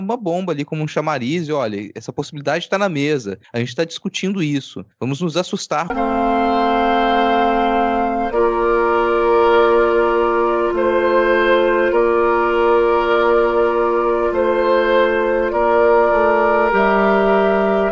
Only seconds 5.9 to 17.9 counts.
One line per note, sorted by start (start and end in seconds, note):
5.90 8.30 A3
5.90 8.30 C4
5.90 8.34 C5
5.90 8.32 F5
8.30 10.70 A#3
8.30 16.71 F4
8.30 10.73 A#4
8.30 10.72 D5
10.73 11.91 A3
10.73 11.94 C5
10.73 11.92 C5
11.91 14.31 A#3
11.91 14.32 A#4
11.91 14.34 D5
14.31 15.51 A3
14.31 15.52 C5
14.31 15.50 C5
15.50 16.11 A#3
15.50 17.92 A#4
15.50 16.70 D5
16.11 16.71 A3
16.71 17.92 G3
16.71 17.91 G4
16.71 17.92 E5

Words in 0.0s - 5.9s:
uma bomba ali como um chamariz. E olha, essa possibilidade está na mesa, a gente está discutindo isso, vamos nos assustar